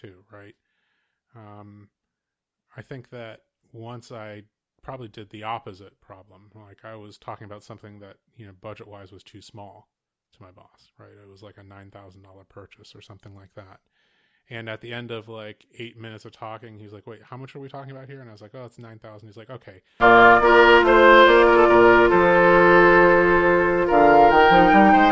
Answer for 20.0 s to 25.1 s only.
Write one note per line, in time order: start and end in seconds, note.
20.00 20.40 A#2
20.00 20.40 A#3
20.00 20.40 F4
20.00 20.82 D5
20.40 20.82 A#3
20.40 24.52 F4
20.40 20.85 A#4
20.82 21.24 A3
20.82 21.25 C5
20.82 21.46 C5
21.25 21.68 A#3
21.25 22.09 D5
21.46 21.56 A#4
21.56 21.67 A4
21.68 22.10 A#2
21.68 22.09 A#4
22.09 23.89 F3
22.09 23.87 A4
22.09 23.88 C5
23.87 24.30 D3
23.87 24.92 A#4
23.87 24.30 F5
24.30 24.49 D#3
24.30 25.11 G5
24.49 24.70 F3
24.49 25.11 D#4
24.72 24.93 G3
24.92 25.11 G#3
24.92 25.11 C5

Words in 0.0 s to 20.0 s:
too, right? Um, I think that once I probably did the opposite problem, like I was talking about something that, you know, budget wise was too small to my boss, right? It was like a $9,000 purchase or something like that. And at the end of like eight minutes of talking, he's like, wait, how much are we talking about here? And I was like, oh, it's 9,000. He's like, okay.